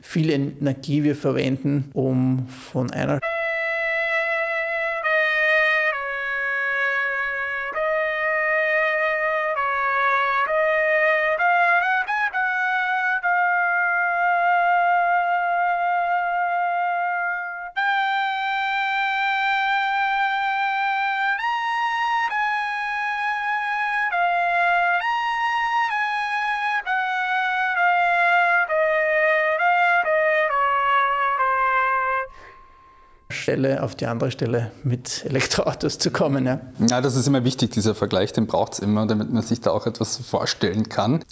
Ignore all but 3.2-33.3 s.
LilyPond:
\new Staff \with { instrumentName = "trumpet" } { \time 4/4 \tempo 4 = 66 e''2 dis''4 cis''4~ | cis''4 dis''2 cis''4 | dis''4 f''8 fis''16 gis''16 fis''4 f''4~ | f''1 |
g''1 | ais''4 gis''2 f''4 | ais''4 gis''4 fis''4 f''4 | dis''4 f''8 dis''8 cis''4 c''4 | }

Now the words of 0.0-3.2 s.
viel Energie wir verwenden, um von einer